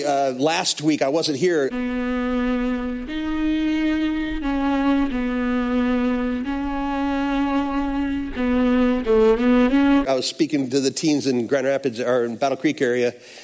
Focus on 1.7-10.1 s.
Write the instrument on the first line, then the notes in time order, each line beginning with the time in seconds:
viola
1.71 B3
3.08 D#4
4.41 C#4
5.11 B3
6.44 C#4
8.35 B3
9.05 A3
9.37 B3
9.69 C#4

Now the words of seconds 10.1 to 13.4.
I was speaking to the teens in Grand Rapids or in Battle Creek area,